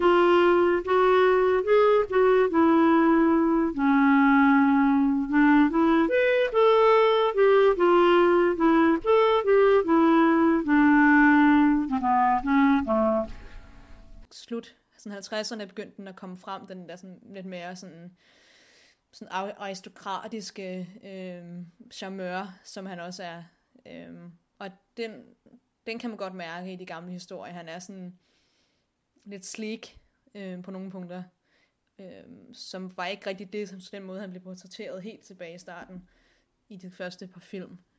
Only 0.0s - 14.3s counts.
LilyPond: \new Staff \with { instrumentName = "clarinet" } { \time 4/4 \tempo 4 = 145 f'2 fis'2 | gis'4 fis'4 e'2~ | e'4 cis'2.~ | cis'8. d'4 e'4 b'4 a'16~ |
a'4.~ a'16 g'4 f'4~ f'16~ | f'8. e'4 a'4 g'4 e'16~ | e'4.~ e'16 d'2~ d'16~ | d'8. c'16 b4 cis'4 a4 | }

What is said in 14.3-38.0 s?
slut sådan 50'erne begyndte den at komme frem, den der sådan lidt mere sådan, sådan aristokratiske øh, charmeur, som han også er. Øh, og den, den kan man godt mærke i de gamle historier. Han er sådan lidt sleek øh, på nogle punkter, øh, som var ikke rigtig det, som den måde, han blev portrætteret helt tilbage i starten i de første par film.